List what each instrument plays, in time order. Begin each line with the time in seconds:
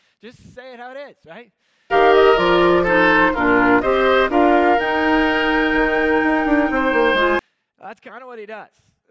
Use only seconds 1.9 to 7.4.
1.90 bassoon D#3, clarinet G4, oboe A#4, flute F5
2.14 flute D#5
2.36 bassoon F3, clarinet F4, flute D5
2.83 clarinet D#4, oboe A4, flute C5
3.33 bassoon A#2, clarinet D4, oboe F4, flute A#4
3.80 bassoon C4, clarinet G4, oboe C5, flute D#5
4.29 bassoon D4, clarinet F4, oboe A#4, flute F5
4.78 bassoon D#4, clarinet D#4, flute G5
5.73 bassoon D#3
6.23 bassoon D#4
6.45 bassoon D4
6.70 bassoon C4, oboe C5
6.92 bassoon A#3
7.13 bassoon G#3, clarinet F4
7.20 flute G#5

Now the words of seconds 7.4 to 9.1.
That's kind of what he does.